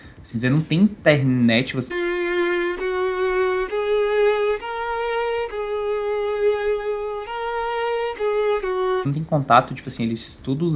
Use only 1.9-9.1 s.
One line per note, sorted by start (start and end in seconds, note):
1.90 2.77 F4
2.79 3.69 F#4
3.70 4.59 G#4
4.59 5.49 A#4
5.50 7.26 G#4
7.26 8.15 A#4
8.18 8.62 G#4
8.62 9.05 F#4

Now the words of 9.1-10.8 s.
não tem contato. Tipo assim, eles todos